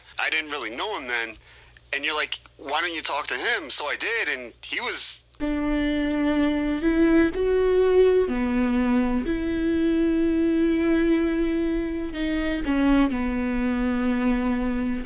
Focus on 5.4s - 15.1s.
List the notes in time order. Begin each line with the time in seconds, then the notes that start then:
5.40 D4
6.82 E4
7.34 F#4
8.28 B3
9.25 E4
12.13 D#4
12.65 C#4
13.10 B3